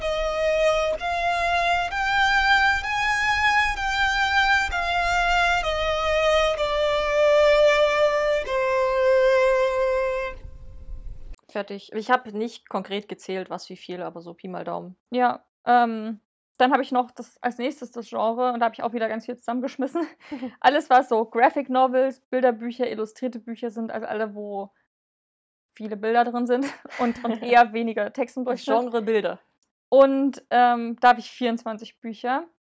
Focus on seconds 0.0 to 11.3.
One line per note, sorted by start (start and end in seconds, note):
0.00 0.94 D#5
0.99 1.90 F5
1.90 2.83 G5
2.83 3.76 G#5
3.76 4.70 G5
4.71 5.62 F5
5.62 6.56 D#5
6.56 8.44 D5
8.46 10.33 C5